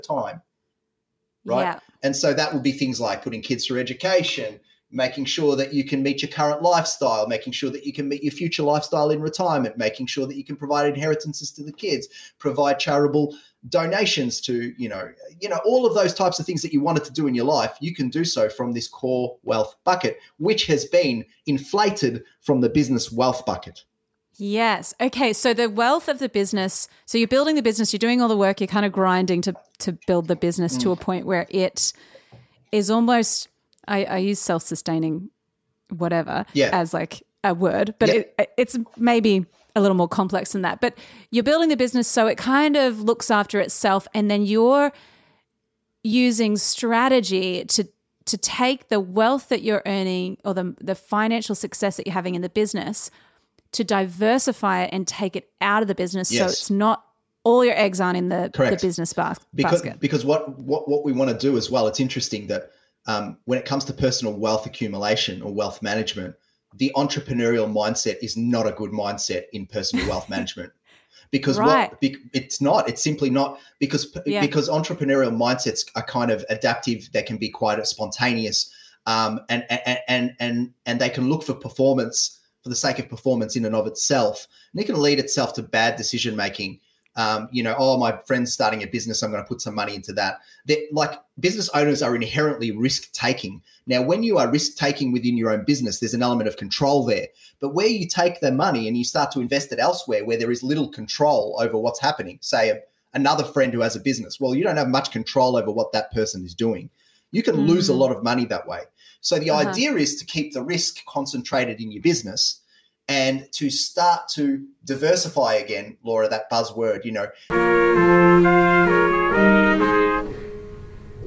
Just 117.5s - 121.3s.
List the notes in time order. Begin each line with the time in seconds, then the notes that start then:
117.50 A#3 F4 A#4 C#5
117.95 F3 A4 C5
118.43 C5 F5
118.84 G#3 A#4 C#5
119.11 G#4
119.30 G3 D#4 A#4 D#5
119.79 G#3 G#4 C5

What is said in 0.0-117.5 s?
time. Right. Yeah. And so that would be things like putting kids through education, making sure that you can meet your current lifestyle, making sure that you can meet your future lifestyle in retirement, making sure that you can provide inheritances to the kids, provide charitable donations to, you know, you know, all of those types of things that you wanted to do in your life, you can do so from this core wealth bucket, which has been inflated from the business wealth bucket. Yes. Okay. So the wealth of the business. So you're building the business. You're doing all the work. You're kind of grinding to to build the business mm. to a point where it is almost I, I use self sustaining whatever yeah. as like a word, but it, it's maybe a little more complex than that. But you're building the business so it kind of looks after itself, and then you're using strategy to to take the wealth that you're earning or the the financial success that you're having in the business to diversify it and take it out of the business yes. so it's not all your eggs aren't in the, the business bas- because, basket. Because what, what what we want to do as well, it's interesting that um, when it comes to personal wealth accumulation or wealth management, the entrepreneurial mindset is not a good mindset in personal wealth management. Because right. what it's not. It's simply not. Because yeah. because entrepreneurial mindsets are kind of adaptive. They can be quite spontaneous um, and, and and and and they can look for performance for the sake of performance in and of itself. And it can lead itself to bad decision making um, you know, oh, my friend's starting a business, I'm going to put some money into that. That like business owners are inherently risk taking. Now, when you are risk taking within your own business, there's an element of control there. But where you take the money and you start to invest it elsewhere, where there is little control over what's happening, say a, another friend who has a business, well, you don't have much control over what that person is doing. You can mm-hmm. lose a mm. lot of money that way. So the uh-huh. idea is to keep the risk concentrated in your business and to start to diversify again, Laura, that buzzword, you know,